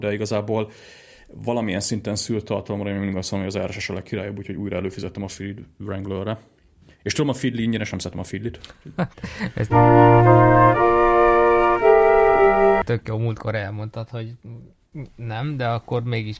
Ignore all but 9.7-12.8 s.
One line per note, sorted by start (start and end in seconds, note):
9.70 10.74 A#2
9.70 10.23 D4
9.70 10.74 F4
9.70 10.23 A#4
10.23 10.74 D#4
10.23 10.73 C5
10.73 11.80 A#3
10.73 11.80 F4
10.73 12.82 A#4
10.73 11.78 D5
11.80 12.33 A3
11.80 12.82 G4
11.80 12.82 E5
12.34 12.82 G3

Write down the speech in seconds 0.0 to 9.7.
de igazából valamilyen szinten szült tartalomra, én mindig azt mondom, hogy az RSS a legkirályabb, úgyhogy újra előfizettem a Feed Wrangler-re, és tudom, a Fidli ingyenes, nem szeretem a Fidlit. Ez